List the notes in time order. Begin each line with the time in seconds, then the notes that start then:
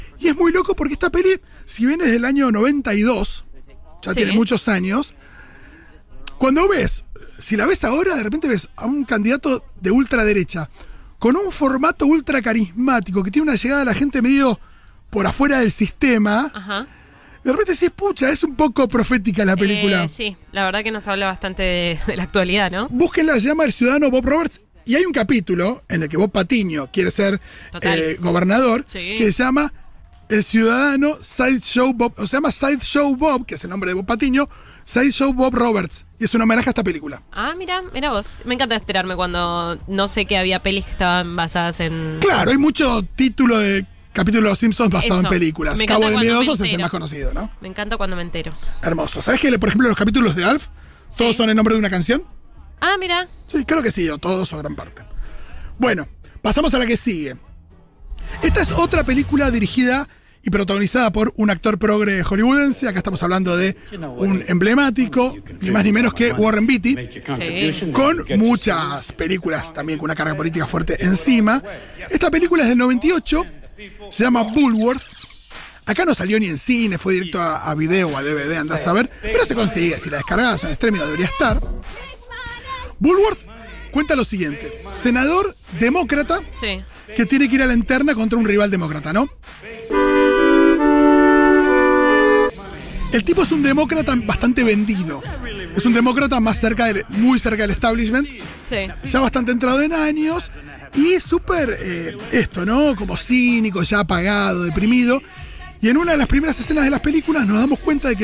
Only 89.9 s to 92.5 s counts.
89.90 B3 D4 G4 B4
90.35 C#4 E4
90.76 D4 F#4 A4
91.62 B3 D5
92.06 G#4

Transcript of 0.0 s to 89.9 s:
Y es muy loco porque esta peli, si bien es del año 92, ya Sí. tiene muchos años, cuando ves, si la ves ahora, de repente ves a un candidato de ultraderecha con un formato ultra carismático que tiene una llegada a la gente medio por afuera del sistema. Ajá. De repente decís, pucha, es un poco profética la película. Eh, sí, la verdad que nos habla bastante de, de la actualidad, ¿no? Búsquenla, se llama El Ciudadano Bob Roberts. Y hay un capítulo en el que Bob Patiño quiere ser eh, gobernador Sí. que se llama El Ciudadano Sideshow Bob, o se llama Sideshow Bob, que es el nombre de Bob Patiño, Sideshow Bob Roberts. Y es un homenaje a esta película. Ah, mira, mira vos. Me encanta enterarme cuando no sé que había pelis que estaban basadas en. Claro, hay mucho título de capítulo de Los Simpsons basado Eso. en películas. Me Cabo de Miedosos es el más conocido, ¿no? Me encanta cuando me entero. Hermoso. ¿Sabes que, por ejemplo, los capítulos de Alf, todos Sí. son el nombre de una canción? Ah, mira. Sí, creo que sí, o todos o gran parte. Bueno, pasamos a la que sigue. Esta es otra película dirigida y protagonizada por un actor progre hollywoodense. Acá estamos hablando de un emblemático, ni más ni menos que Warren Beatty, con muchas películas también con una carga política fuerte encima. Esta película es del 98, se llama Bullworth. Acá no salió ni en cine, fue directo a, a video o a DVD, andás a ver, pero se consigue, si la descargas en streaming debería estar. Bullworth cuenta lo siguiente: senador demócrata Sí. que tiene que ir a la interna contra un rival demócrata, ¿no?